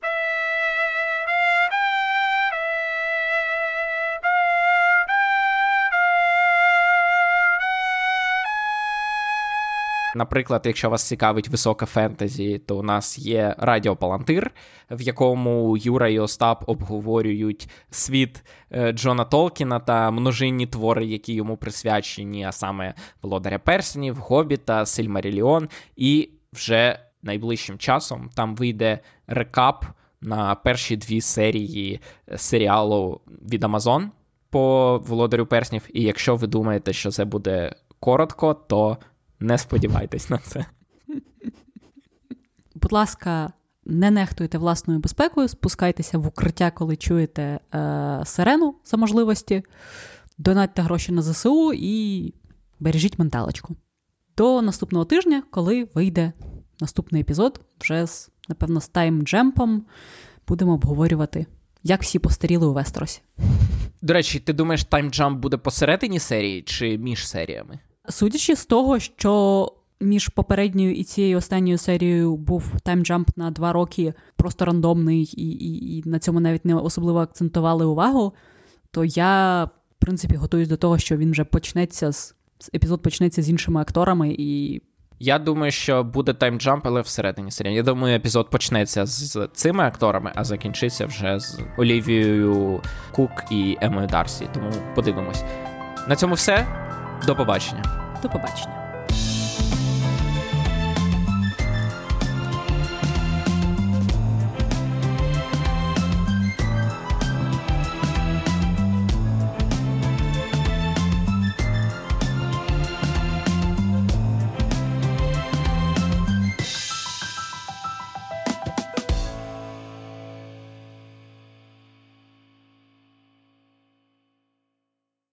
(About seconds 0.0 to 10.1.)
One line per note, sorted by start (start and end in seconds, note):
0.02 1.26 E5
1.26 1.69 F5
1.71 2.51 G5
2.51 4.20 E5
4.23 5.07 F5
5.07 5.91 G5
5.91 7.59 F5
7.59 8.44 F#5
8.44 10.13 G#5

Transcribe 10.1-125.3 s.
Наприклад, якщо вас цікавить висока фентезі, то у нас є Радіо Палантир, в якому Юра і Остап обговорюють світ е, Джона Толкіна та множинні твори, які йому присвячені, а саме Володаря Перснів, Гобіта, Сильмаріліон. І вже найближчим часом там вийде рекап на перші дві серії серіалу від Amazon по Володарю Перснів. І якщо ви думаєте, що це буде коротко, то не сподівайтесь на це. Будь ласка, не нехтуйте власною безпекою, спускайтеся в укриття, коли чуєте е, сирену за можливості, донатьте гроші на ЗСУ і бережіть менталочку. До наступного тижня, коли вийде наступний епізод, вже з, напевно, з time jump ом будемо обговорювати, як всі постаріли у Вестеросі. До речі, ти думаєш, time jump буде посередині серії чи між серіями? Судячи з того, що між попередньою і цією останньою серією був time jump на два роки, просто рандомний, і, і, і на цьому навіть не особливо акцентували увагу, то я, в принципі, готуюсь до того, що він вже почнеться з епізод почнеться з іншими акторами і. Я думаю, що буде таймджамп, але всередині серіалу. Я думаю, епізод почнеться з цими акторами, а закінчиться вже з Олівією Кук і Емою Дарсі. Тому подивимось. На цьому все. До побачення. До побачення.